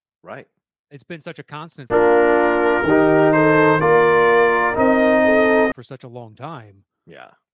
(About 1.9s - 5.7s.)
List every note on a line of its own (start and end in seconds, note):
1.90 2.83 A#3
1.90 2.83 D4
1.90 2.86 F4
1.90 3.32 A#4
2.83 3.78 D#3
2.83 3.34 G4
2.89 3.80 D#4
3.32 3.79 A4
3.32 3.80 C5
3.79 4.75 A#3
3.79 4.74 F4
3.79 5.22 A#4
3.79 4.75 D5
4.74 5.72 C4
4.74 5.69 D#4
4.74 5.72 D#5
5.24 5.72 A4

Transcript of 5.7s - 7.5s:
for such a long time. Yeah.